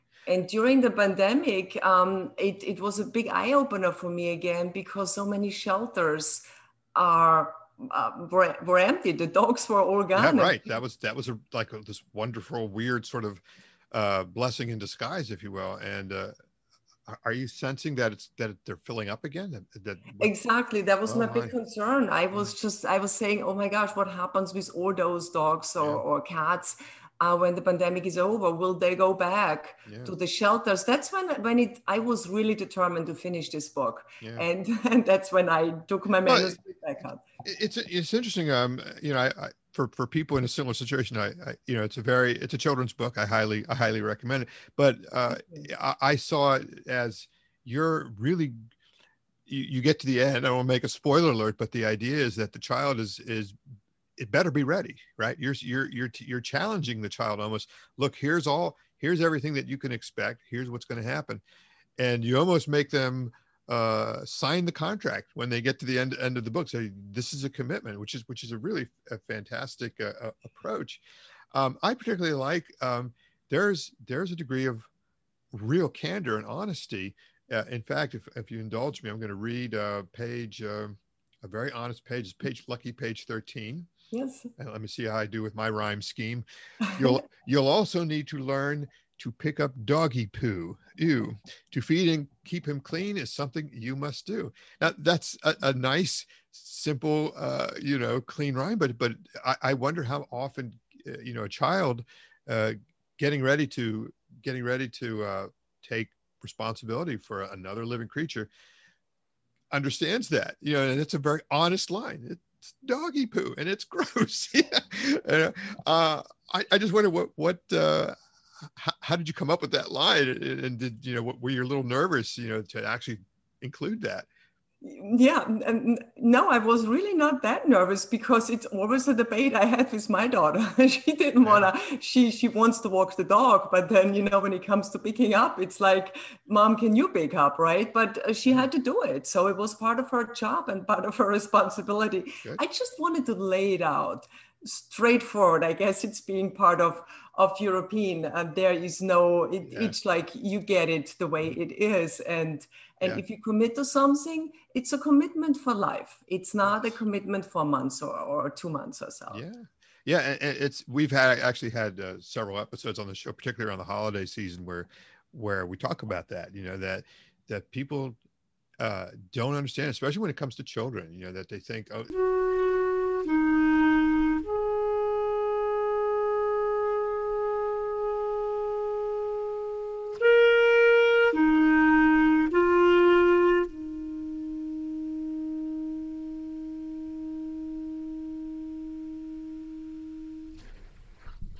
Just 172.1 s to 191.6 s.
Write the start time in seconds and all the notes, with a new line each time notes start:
172.10 F#4
173.25 D#4
174.40 G#4
180.20 A#4
181.33 D#4
182.51 F4
183.65 D#4